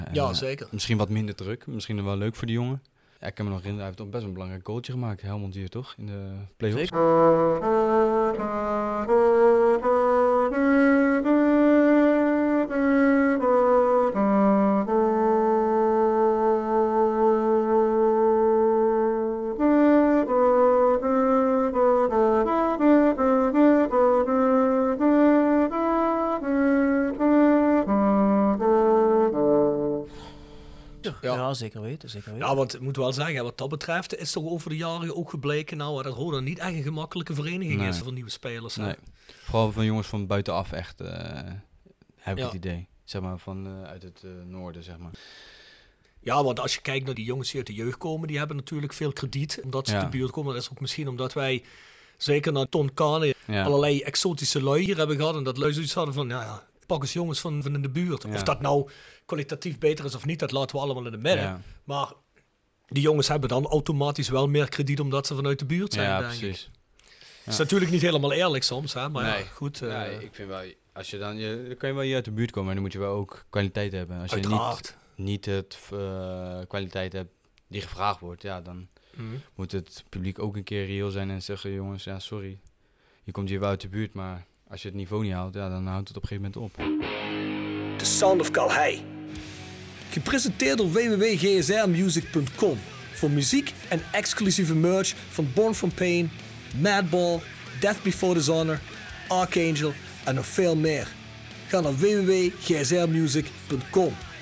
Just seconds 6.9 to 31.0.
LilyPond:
\new Staff \with { instrumentName = "bassoon" } { \time 4/4 \tempo 4 = 83 e4 a4 gis4 ais4 | b4 cis'4 d'2 | cis'4 b4 g4 a4~ | a1~ |
a4. d'4 b4 c'8~ | c'8 b8 a8 e'8 d'8 c'8 d'8 b8 | c'4 d'4 e'4 cis'4 | d'4 g4 a4 d4 | }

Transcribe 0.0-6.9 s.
En, Ja, eh, zeker. Misschien wat minder druk. Misschien wel leuk voor die jongen. Ja, ik kan me nog herinneren, hij heeft toch best wel een belangrijk goaltje gemaakt. Helmond hier toch? In de play-offs.